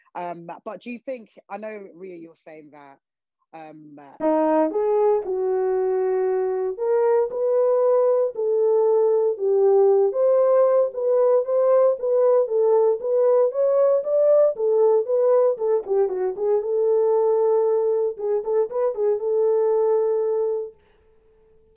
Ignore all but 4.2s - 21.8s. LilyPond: \new Staff \with { instrumentName = "horn" } { \time 4/4 \tempo 4 = 116 dis'4 gis'4 fis'2~ | fis'4 ais'4 b'2 | a'2 g'4. c''8~ | c''4 b'4 c''4 b'4 |
a'4 b'4 cis''4 d''4 | a'4 b'4 a'8 g'8 fis'8 gis'8 | a'2. gis'8 a'8 | b'8 gis'8 a'2. | }